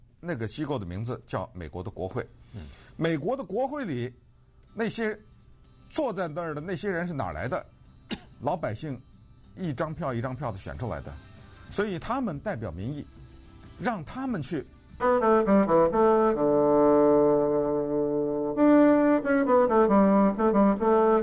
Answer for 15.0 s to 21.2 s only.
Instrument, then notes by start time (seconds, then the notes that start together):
bassoon
15.00 B3
15.20 A3
15.45 G3
15.66 E3
15.92 A3
16.34 D3
18.55 D4
19.23 C#4
19.45 B3
19.68 A3
19.88 G3
20.37 A3
20.52 G3
20.79 A3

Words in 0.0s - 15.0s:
那个机构的名字叫美国的国会。嗯，美国的国会里那些坐在那儿的那些人是哪儿来的？老百姓一张票一张票的选出来的，所以他们代表民意，让他们去